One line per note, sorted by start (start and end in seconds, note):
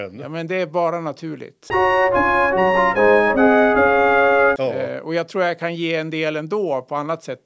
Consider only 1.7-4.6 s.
1.70 2.12 F#4
1.70 2.11 F#4
1.70 2.93 C#5
1.70 2.11 A#5
2.11 2.55 C#4
2.11 2.51 F4
2.11 2.54 G#5
2.51 2.95 F#3
2.51 2.71 F#4
2.51 2.94 A#5
2.76 2.96 F4
2.93 3.34 G#3
2.93 3.37 D#4
2.93 3.23 C5
2.93 3.35 G#5
3.26 3.34 C#5
3.34 3.74 C4
3.34 4.56 G#4
3.34 3.75 D#5
3.34 3.75 F#5
3.75 4.56 C#4
3.75 4.56 C#5
3.75 4.56 F5